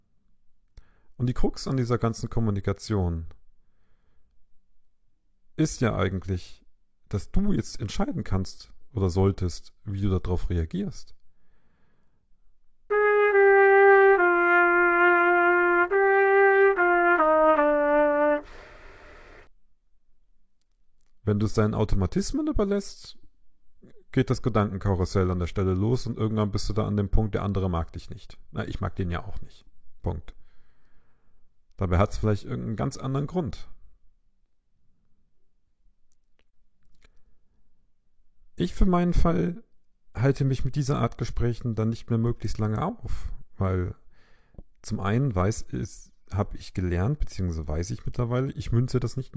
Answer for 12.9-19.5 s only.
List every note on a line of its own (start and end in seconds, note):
12.90 13.32 G#4
13.32 14.18 G4
14.18 15.89 F4
15.90 16.76 G4
16.76 17.18 F4
17.18 17.57 D#4
17.57 18.42 D4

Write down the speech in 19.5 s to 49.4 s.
Wenn du es deinen Automatismen überlässt, geht das Gedankenkarussell an der Stelle los und irgendwann bist du da an dem Punkt, der andere mag dich nicht. Na, ich mag den ja auch nicht. Punkt. Dabei hat es vielleicht irgendeinen ganz anderen Grund. Ich für meinen Fall halte mich mit dieser Art Gesprächen dann nicht mehr möglichst lange auf, weil zum einen weiß ist, habe ich gelernt, beziehungsweise weiß ich mittlerweile, ich münze das nicht